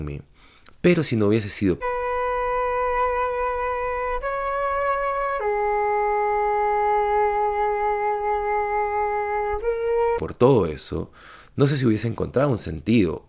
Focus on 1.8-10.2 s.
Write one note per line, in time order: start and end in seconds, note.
1.81 4.21 B4
4.21 5.40 C#5
5.40 9.60 G#4
9.61 10.18 A#4